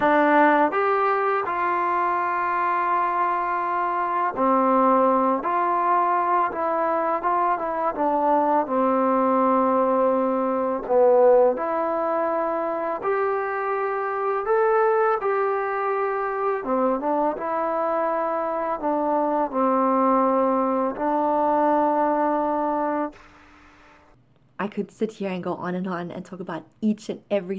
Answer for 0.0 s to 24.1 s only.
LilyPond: \new Staff \with { instrumentName = "trombone" } { \time 4/4 \tempo 4 = 83 d'4 g'4 f'2~ | f'2 c'4. f'8~ | f'4 e'4 f'8 e'8 d'4 | c'2. b4 |
e'2 g'2 | a'4 g'2 c'8 d'8 | e'2 d'4 c'4~ | c'4 d'2. | }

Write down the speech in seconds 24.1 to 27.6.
I could sit here and go on and on and talk about each and every